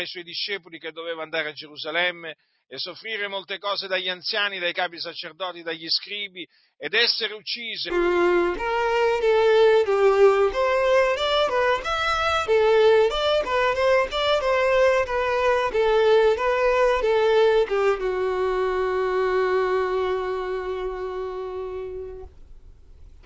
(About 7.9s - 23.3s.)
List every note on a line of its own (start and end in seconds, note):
7.90 8.55 F4
8.58 9.20 A#4
9.20 9.85 A4
9.85 10.51 G4
10.53 11.16 C5
11.16 11.49 D5
11.49 11.81 B4
11.84 12.47 E5
12.47 13.10 A4
13.10 13.43 D5
13.45 13.75 B4
13.75 14.07 C5
14.11 14.40 D5
14.40 15.06 C5
15.06 15.71 B4
15.72 16.37 A4
16.37 17.01 B4
17.01 17.67 A4
17.68 17.99 G4
17.99 22.23 F#4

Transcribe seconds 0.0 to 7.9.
ai suoi discepoli che doveva andare a Gerusalemme e soffrire molte cose dagli anziani, dai capi sacerdoti, dagli scribi ed essere ucciso